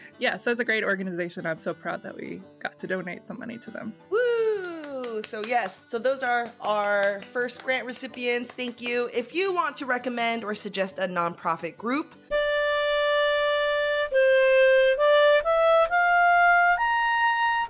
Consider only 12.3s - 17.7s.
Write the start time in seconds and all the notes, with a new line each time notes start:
12.30 D5
14.11 C5
14.97 D5
15.43 E5
15.89 F5
16.77 A#5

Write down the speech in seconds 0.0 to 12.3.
Yeah, so it's a great organization. I'm so proud that we got to donate some money to them. Woo! So yes, so those are our first grant recipients. Thank you. If you want to recommend or suggest a nonprofit group